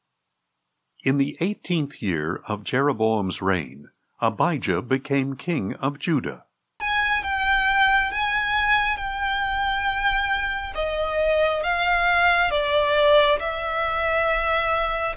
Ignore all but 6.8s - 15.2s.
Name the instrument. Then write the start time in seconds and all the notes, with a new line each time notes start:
violin
6.80 G#5
7.23 G5
8.11 G#5
8.97 G5
10.74 D#5
11.62 F5
12.50 D5
13.39 E5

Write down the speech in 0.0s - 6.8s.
In the eighteenth year of Jeroboam's reign, Abijah became king of Judah,